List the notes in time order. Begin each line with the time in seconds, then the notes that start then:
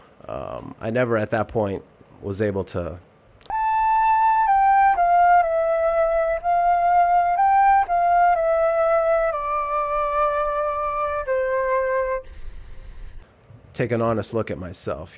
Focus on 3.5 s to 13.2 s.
3.50 A5
4.47 G5
4.96 F5
5.42 E5
6.42 F5
7.36 G5
7.88 F5
8.35 E5
9.32 D5
11.26 C5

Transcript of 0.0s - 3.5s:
um, I never at that point was able to